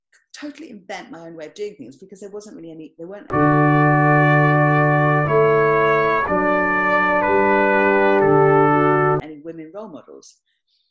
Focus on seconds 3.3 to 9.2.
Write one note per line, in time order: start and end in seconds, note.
3.30 5.27 D3
3.30 5.25 F#4
3.30 7.72 A4
3.30 5.28 D5
5.25 6.25 A3
5.25 6.23 E4
5.25 6.26 C#5
6.27 7.26 F#3
6.27 9.20 D4
6.27 7.21 D5
7.21 8.21 G3
7.21 8.20 B4
7.72 8.71 G4
8.20 9.20 D3
8.20 9.19 A4
8.72 9.20 F#4